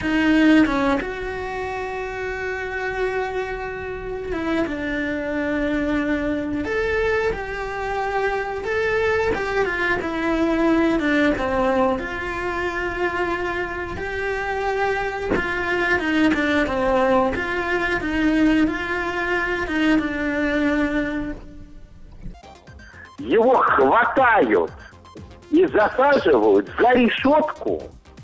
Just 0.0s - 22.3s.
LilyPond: \new Staff \with { instrumentName = "cello" } { \time 4/4 \tempo 4 = 90 dis'4 cis'8 fis'2~ fis'8~ | fis'2~ fis'8 e'8 d'4~ | d'2 a'4 g'4~ | g'4 a'4 g'8 f'8 e'4~ |
e'8 d'8 c'4 f'2~ | f'4 g'2 f'4 | dis'8 d'8 c'4 f'4 dis'4 | f'4. dis'8 d'2 | }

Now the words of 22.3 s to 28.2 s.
его хватают и засаживают за решетку